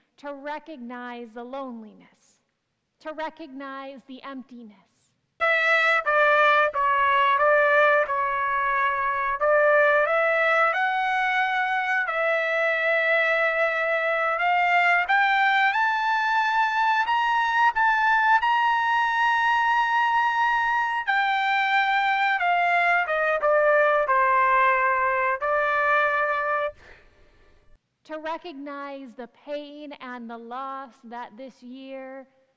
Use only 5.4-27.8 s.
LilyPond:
\new Staff \with { instrumentName = "trumpet" } { \time 4/4 \tempo 4 = 90 e''4 d''4 cis''4 d''4 | cis''2 d''4 e''4 | fis''2 e''2~ | e''4. f''4 g''4 a''8~ |
a''4. ais''4 a''4 ais''8~ | ais''2.~ ais''8 g''8~ | g''4. f''4 dis''8 d''4 | c''2 d''2 | }